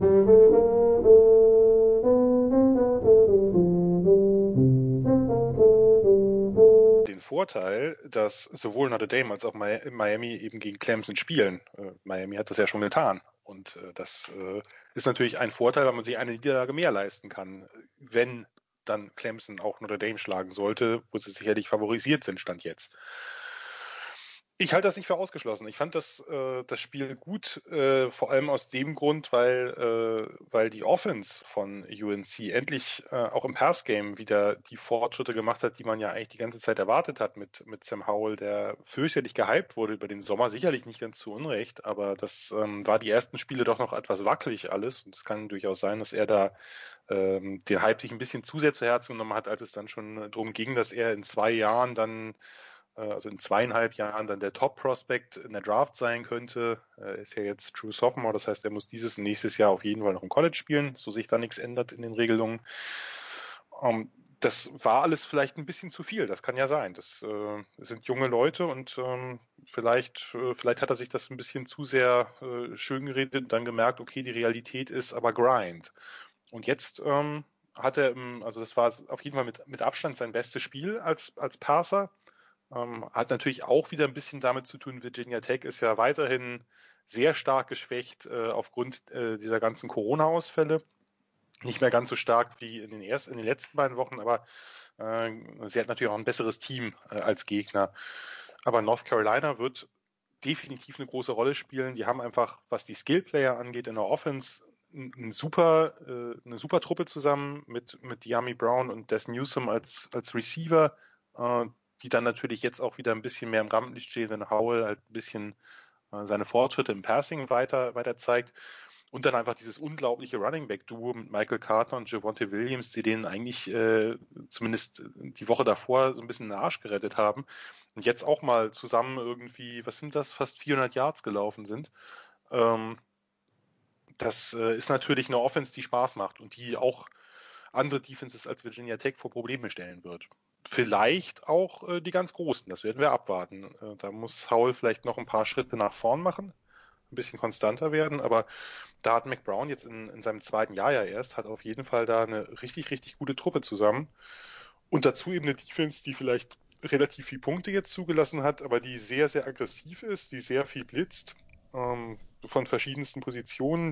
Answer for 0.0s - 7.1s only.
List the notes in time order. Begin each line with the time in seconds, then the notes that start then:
0.00 G3
0.26 A3
0.52 A#3
1.03 A3
2.03 B3
2.50 C4
2.75 B3
3.04 A3
3.27 G3
3.53 F3
4.04 G3
4.54 C3
5.04 C4
5.28 A#3
5.57 A3
6.03 G3
6.55 A3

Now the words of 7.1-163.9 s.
den Vorteil, dass sowohl Notre Dame als auch Miami eben gegen Clemson spielen. Äh, Miami hat das ja schon getan. Und äh, das ist natürlich ein Vorteil, weil man sich eine Niederlage mehr leisten kann, wenn dann Clemson auch Notre Dame schlagen sollte, wo sie sicherlich favorisiert sind, stand jetzt. Ich halte das nicht für ausgeschlossen. Ich fand das, äh, das Spiel gut, äh, vor allem aus dem Grund, weil, äh, weil die Offense von UNC endlich äh, auch im Pass-Game wieder die Fortschritte gemacht hat, die man ja eigentlich die ganze Zeit erwartet hat mit, mit Sam Howell, der fürchterlich gehypt wurde über den Sommer. Sicherlich nicht ganz zu Unrecht, aber das ähm, war die ersten Spiele doch noch etwas wackelig alles. Und es kann durchaus sein, dass er da ähm, der Hype sich ein bisschen zu sehr zu Herzen genommen hat, als es dann schon darum ging, dass er in zwei Jahren dann also in zweieinhalb Jahren dann der Top-Prospect in der Draft sein könnte. Er ist ja jetzt True Sophomore, das heißt, er muss dieses und nächstes Jahr auf jeden Fall noch im College spielen, so sich da nichts ändert in den Regelungen. Um, ähm, das war alles vielleicht ein bisschen zu viel, das kann ja sein. Das, äh, sind junge Leute und ähm, vielleicht, äh, vielleicht hat er sich das ein bisschen zu sehr äh, schön geredet und dann gemerkt, okay, die Realität ist aber Grind. Und jetzt ähm, hat er, also das war auf jeden Fall mit, mit Abstand sein bestes Spiel als, als Passer. Ähm, hat natürlich auch wieder ein bisschen damit zu tun, Virginia Tech ist ja weiterhin sehr stark geschwächt äh, aufgrund äh, dieser ganzen Corona-Ausfälle. Nicht mehr ganz so stark wie in den ersten, in den letzten beiden Wochen, aber äh, sie hat natürlich auch ein besseres Team äh, als Gegner. Aber North Carolina wird definitiv eine große Rolle spielen. Die haben einfach, was die Skillplayer angeht, in der Offense ein super, äh, eine super Truppe zusammen mit, mit Yami Brown und Des Newsom als, als Receiver, äh, die dann natürlich jetzt auch wieder ein bisschen mehr im Rampenlicht stehen, wenn Howell halt ein bisschen äh, seine Fortschritte im Passing weiter, weiter zeigt. Und dann einfach dieses unglaubliche Running Back Duo mit Michael Carter und Javonte Williams, die denen eigentlich äh, zumindest die Woche davor so ein bisschen den Arsch gerettet haben und jetzt auch mal zusammen irgendwie, was sind das, fast 400 Yards gelaufen sind. Ähm, das äh, ist natürlich eine Offense, die Spaß macht und die auch andere Defenses als Virginia Tech vor Probleme stellen wird. Vielleicht auch äh, die ganz großen, das werden wir abwarten. Äh, da muss Howell vielleicht noch ein paar Schritte nach vorn machen, ein bisschen konstanter werden, aber da hat McBrown jetzt in, in seinem zweiten Jahr ja erst, hat auf jeden Fall da eine richtig, richtig gute Truppe zusammen. Und dazu eben eine Defense, die vielleicht relativ viel Punkte jetzt zugelassen hat, aber die sehr, sehr aggressiv ist, die sehr viel blitzt, ähm, von verschiedensten Positionen,